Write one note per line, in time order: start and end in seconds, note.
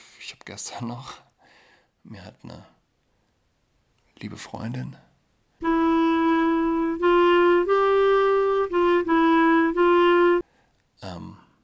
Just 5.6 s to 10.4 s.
5.62 6.99 E4
6.99 7.65 F4
7.65 8.69 G4
8.70 9.04 F4
9.05 9.73 E4
9.73 10.41 F4